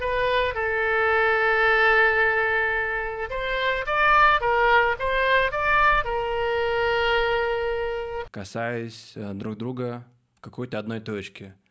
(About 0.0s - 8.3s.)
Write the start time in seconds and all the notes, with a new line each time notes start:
0.00 B4
0.54 A4
3.30 C5
3.86 D5
4.40 A#4
4.99 C5
5.51 D5
6.04 A#4